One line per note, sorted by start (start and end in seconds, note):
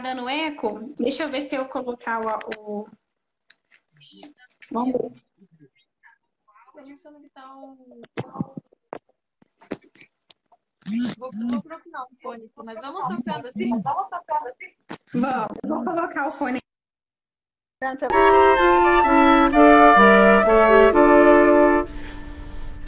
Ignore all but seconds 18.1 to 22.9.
18.10 18.58 E4
18.10 18.57 G4
18.10 18.32 C#5
18.10 18.56 A#5
18.32 18.79 C5
18.56 19.04 F4
18.56 19.49 A5
18.83 19.03 D5
19.03 19.51 C#4
19.03 19.51 E4
19.03 19.49 E5
19.51 19.95 D4
19.51 19.96 A4
19.51 20.45 D5
19.51 19.99 F5
19.95 20.42 G3
19.95 20.42 A#4
19.95 20.92 E5
20.44 20.91 A3
20.44 20.68 A4
20.44 20.93 C#5
20.68 20.92 G4
20.92 21.85 D4
20.92 21.85 F4
20.92 21.87 A4
20.92 21.86 D5